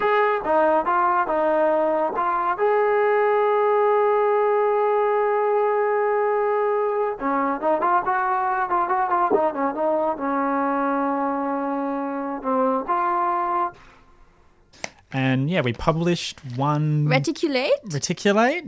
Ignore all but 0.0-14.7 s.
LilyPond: \new Staff \with { instrumentName = "trombone" } { \time 4/4 \tempo 4 = 140 gis'4 dis'4 f'4 dis'4~ | dis'4 f'4 gis'2~ | gis'1~ | gis'1~ |
gis'8. cis'4 dis'8 f'8 fis'4~ fis'16~ | fis'16 f'8 fis'8 f'8 dis'8 cis'8 dis'4 cis'16~ | cis'1~ | cis'4 c'4 f'2 | }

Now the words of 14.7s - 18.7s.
And yeah, we published one Reticulate? Reticulate.